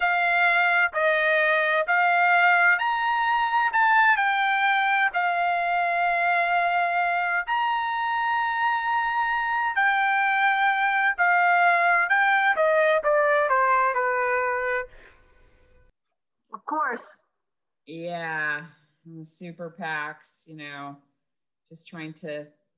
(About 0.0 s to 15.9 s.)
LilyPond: \new Staff \with { instrumentName = "trumpet" } { \time 4/4 \tempo 4 = 129 f''2 dis''2 | f''2 ais''2 | a''4 g''2 f''4~ | f''1 |
ais''1~ | ais''4 g''2. | f''2 g''4 dis''4 | d''4 c''4 b'2 | }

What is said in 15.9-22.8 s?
Of course. Yeah, and the super PACs, you know, just trying to